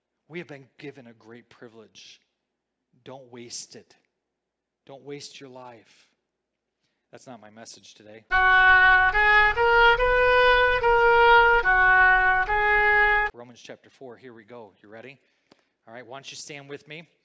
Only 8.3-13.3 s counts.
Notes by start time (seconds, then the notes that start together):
8.30 F#4
9.12 G#4
9.55 A#4
9.98 B4
10.81 A#4
11.63 F#4
12.47 G#4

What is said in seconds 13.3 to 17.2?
Romans chapter 4, here we go. You ready? All right, why don't you stand with me?